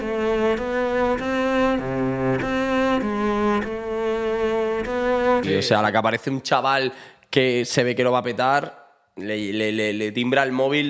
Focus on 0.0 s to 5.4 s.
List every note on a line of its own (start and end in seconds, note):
0.00 0.58 A3
0.58 1.18 B3
1.18 1.79 C4
1.79 2.39 C3
2.42 3.01 C4
3.01 3.62 G#3
3.63 4.85 A3
4.85 5.43 B3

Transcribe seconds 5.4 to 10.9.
Sí. O sea, la que aparece un chaval que se ve que lo va a petar, le, le- le- le timbra el móvil